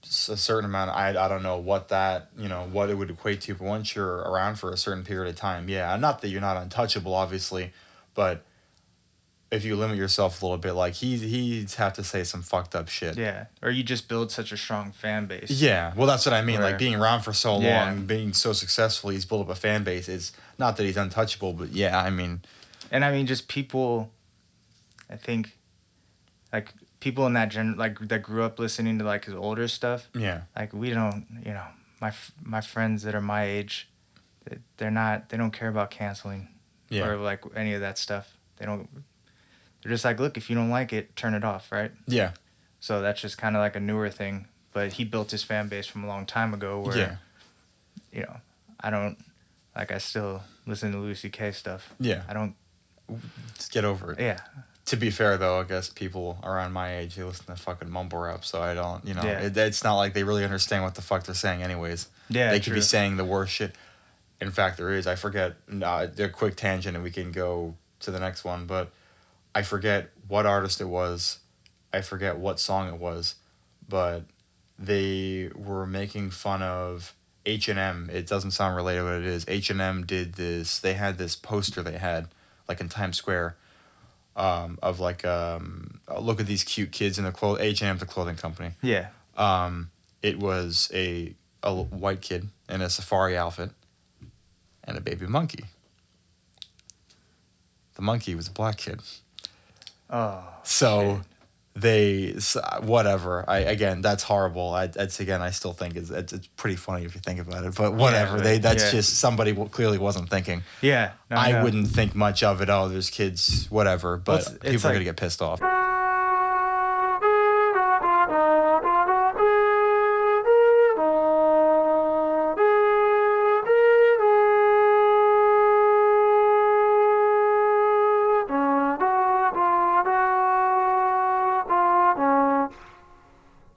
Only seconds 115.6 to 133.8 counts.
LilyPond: \new Staff \with { instrumentName = "trombone" } { \time 4/4 \tempo 4 = 112 fis'2. gis'4 | fis'8 f'8 dis'4 f'8 fis'8 gis'4~ | gis'4 ais'4 dis'2~ | dis'4 gis'2 ais'4 |
gis'1~ | gis'1 | cis'4 fis'4 f'4 fis'4~ | fis'2 f'4 cis'4 | }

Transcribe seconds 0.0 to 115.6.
a certain amount, I I don't know what that you know what it would equate to, but once you're around for a certain period of time, yeah, not that you're not untouchable, obviously, but if you limit yourself a little bit, like he he'd have to say some fucked up shit. Yeah, or you just build such a strong fan base. Yeah, well, that's what I mean. Where- like being around for so Yeah. long, being so successful, he's built up a fan base. It's not that he's untouchable, but yeah, I mean, and I mean just people. I think, like people in that gen, like that grew up listening to like his older stuff. yeah, Like we don't, you know, my my friends that are my age, they- they're not, they don't care about canceling yeah, or like any of that stuff. They don't. They're just like, look, if you don't like it, turn it off, right? yeah, So that's just kind of like a newer thing. But he built his fan base from a long time ago. Where yeah, you know, I don't like. I still listen to Louis C.K. stuff. yeah. I don't. Just get over it. Yeah, To be fair, though, I guess people around my age they listen to fucking mumble rap, so I don't, you know, Yeah. it, it's not like they really understand what the fuck they're saying, anyways. yeah. they could true. be saying the worst shit. In fact, there is. I forget. Uh, a quick tangent, and we can go to the next one. But I forget what artist it was. I forget what song it was, but they were making fun of H and M. It doesn't sound related what it is. H and M did this. They had this poster they had like in Times Square. Um, of like um, uh, look at these cute kids in the clothes. H and M's a clothing company Yeah, um, it was a a white kid in a safari outfit and a baby monkey. The monkey was a black kid. Oh. So shit. they, whatever. I Again, that's horrible. I, that's, again, I still think it's, it's, it's pretty funny if you think about it. But whatever. but- they That's yeah. just somebody clearly wasn't thinking. Yeah. no, I know. wouldn't think much of it. Oh, there's kids, whatever. But it's- people it's are like- to get pissed off.